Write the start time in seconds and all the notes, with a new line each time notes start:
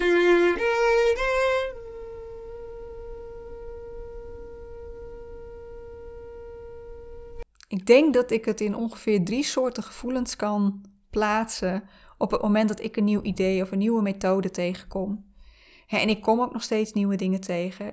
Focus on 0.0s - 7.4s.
0.00 F4
0.58 A#4
1.16 C5
1.72 A#4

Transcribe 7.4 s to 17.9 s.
Ik denk dat ik het in ongeveer drie soorten gevoelens kan plaatsen op het moment dat ik een nieuw idee of een nieuwe methode tegenkom. en ik kom ook nog steeds nieuwe dingen tegen.